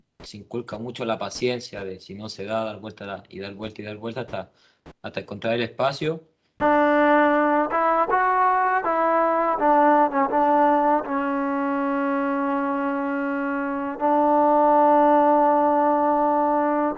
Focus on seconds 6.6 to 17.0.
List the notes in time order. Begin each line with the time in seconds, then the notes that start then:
6.60 D4
7.71 E4
8.10 F#4
8.84 E4
9.58 D4
10.11 C#4
10.30 D4
11.04 C#4
13.99 D4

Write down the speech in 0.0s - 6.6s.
se inculca mucho la paciencia de si no se da, dar vuelta y dar vuelta y dar vuelta hasta, hasta encontrar el espacio.